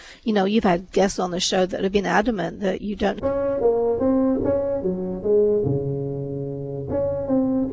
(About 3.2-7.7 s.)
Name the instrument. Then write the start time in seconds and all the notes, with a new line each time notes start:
tuba
3.22 C#4
3.61 A#3
3.99 C4
4.44 C#4
4.82 F#3
5.22 G#3
5.65 C#3
6.90 C#4
7.27 C4